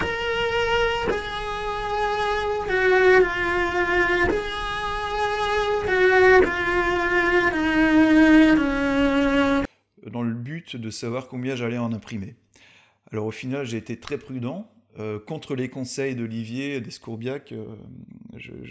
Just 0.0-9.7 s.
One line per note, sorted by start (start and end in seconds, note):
0.00 1.07 A#4
1.10 2.68 G#4
2.68 3.21 F#4
3.21 4.28 F4
4.29 5.87 G#4
5.87 6.40 F#4
6.44 7.51 F4
7.51 8.57 D#4
8.57 9.64 C#4